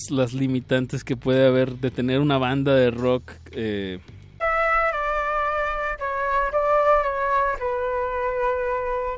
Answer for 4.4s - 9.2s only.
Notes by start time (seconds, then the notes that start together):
4.40 E5
4.92 D5
5.98 C#5
6.52 D5
7.03 C#5
7.59 B4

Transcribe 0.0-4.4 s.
las limitantes que puede haber de tener una banda de rock, eh,